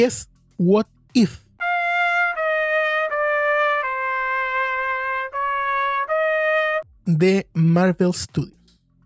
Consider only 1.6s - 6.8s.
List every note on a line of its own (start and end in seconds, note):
1.60 2.34 F5
2.35 3.09 D#5
3.09 3.83 D5
3.83 5.31 C5
5.32 6.06 C#5
6.08 6.82 D#5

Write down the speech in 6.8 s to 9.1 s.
de Marvel Studios.